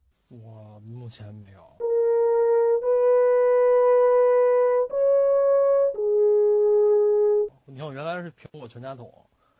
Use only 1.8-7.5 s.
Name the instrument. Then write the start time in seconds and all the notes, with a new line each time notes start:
horn
1.80 A#4
2.82 B4
4.90 C#5
5.94 G#4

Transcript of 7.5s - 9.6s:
你看，我原来是苹果全家桶、